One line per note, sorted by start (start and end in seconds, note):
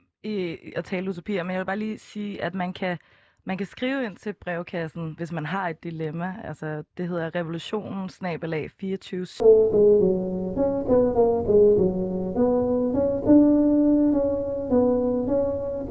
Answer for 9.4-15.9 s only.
9.40 9.69 A3
9.72 9.99 G#3
9.99 10.56 F#3
10.56 10.85 C#4
10.88 11.15 B3
11.15 11.44 A#3
11.47 11.76 G#3
11.77 12.35 F#3
12.35 12.93 B3
12.93 13.23 C#4
13.26 14.12 D4
14.12 14.70 C#4
14.70 15.27 B3
15.27 15.85 C#4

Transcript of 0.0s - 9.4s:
i at tale utopier, men jeg vil bare lige sige, at man kan man kan skrive ind til brevkassen, hvis man har et dilemma. Altså, det hedder revolutionen, snabelag